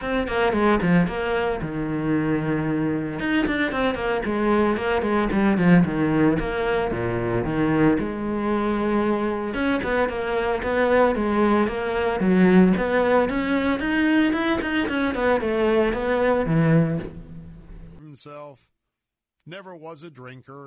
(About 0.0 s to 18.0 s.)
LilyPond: \new Staff \with { instrumentName = "cello" } { \time 4/4 \tempo 4 = 113 c'8 ais8 gis8 f8 ais4 dis4~ | dis2 dis'8 d'8 c'8 ais8 | gis4 ais8 gis8 g8 f8 dis4 | ais4 ais,4 dis4 gis4~ |
gis2 cis'8 b8 ais4 | b4 gis4 ais4 fis4 | b4 cis'4 dis'4 e'8 dis'8 | cis'8 b8 a4 b4 e4 | }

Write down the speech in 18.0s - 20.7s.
himself. Never was a drinker